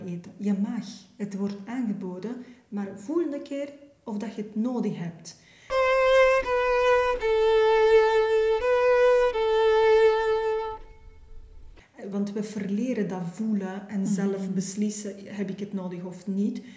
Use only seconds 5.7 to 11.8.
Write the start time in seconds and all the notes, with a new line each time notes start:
5.70 C5
6.44 B4
7.20 A4
8.60 B4
9.32 A4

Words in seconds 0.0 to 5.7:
eten. Je mag. Het wordt aangeboden, maar voel een keer of dat je het nodig hebt.